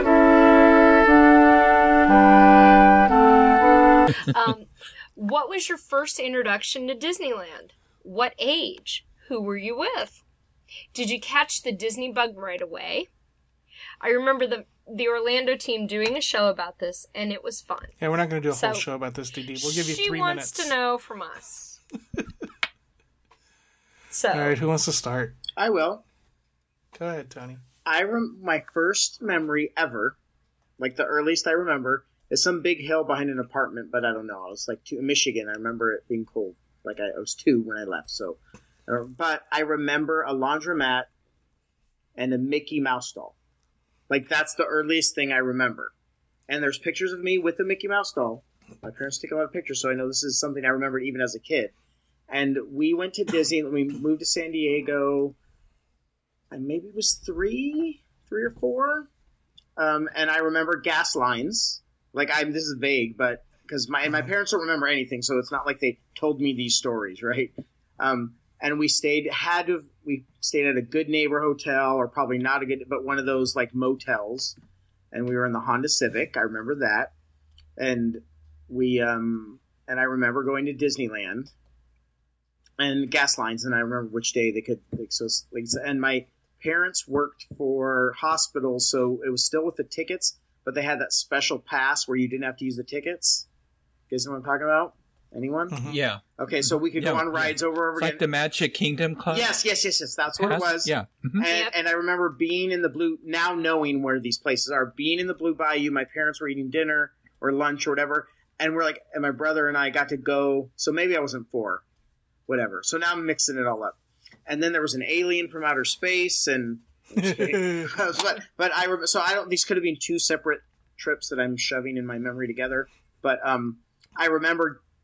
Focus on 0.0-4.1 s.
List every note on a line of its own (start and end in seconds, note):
0.00 1.02 C#4
0.00 1.05 E4
0.00 2.07 A4
0.00 1.06 E5
1.06 2.07 D4
1.06 3.07 D4
1.06 2.07 F#5
2.07 3.09 G3
2.07 3.09 B4
2.07 3.08 G5
3.07 3.59 A3
3.07 3.58 C4
3.07 4.07 A4
3.07 4.07 F#5
3.59 4.07 B3
3.59 4.07 D4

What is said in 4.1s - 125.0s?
um, what was your first introduction to Disneyland? What age? Who were you with? Did you catch the Disney bug right away? I remember the the Orlando team doing a show about this, and it was fun. Yeah, we're not going to do a whole show about this, DD. We'll give you three minutes. she three wants to know from us. so, All right, who wants to start? I will. Go ahead, Tony. I rem- my first memory ever, like the earliest I remember, is some big hill behind an apartment. But I don't know. I was like two, in Michigan. I remember it being cold. Like I, I was two when I left. So, uh, but I remember a laundromat and a Mickey Mouse doll. Like that's the earliest thing I remember. And there's pictures of me with the Mickey Mouse doll. My parents take a lot of pictures, so I know this is something I remember even as a kid. And we went to Disney. We moved to San Diego. I maybe it was three, three or four. Um, and I remember gas lines. Like I'm, this is vague, but because my my parents don't remember anything, so it's not like they told me these stories, right? Um, and we stayed had to we stayed at a good neighbor hotel or probably not a good, but one of those like motels. And we were in the Honda Civic. I remember that, and we um and I remember going to Disneyland and gas lines, and I remember which day they could like so like and my parents worked for hospitals, so it was still with the tickets, but they had that special pass where you didn't have to use the tickets. You guys know what I'm talking about? Anyone? yeah. Okay, so we could go Yeah, on yeah. rides over and over It's like the Magic Kingdom Club. yes, yes, yes, yes. That's what it was. Yeah. Mhm. And, Yep. and I remember being in the blue, now knowing where these places are, being in the Blue Bayou. My parents were eating dinner or lunch or whatever, and we're like, and my brother and I got to go. So maybe I wasn't four, whatever. So now I'm mixing it all up. And then there was an alien from outer space, and but but I remember. So I don't. These could have been two separate trips that I'm shoving in my memory together. But um, I remember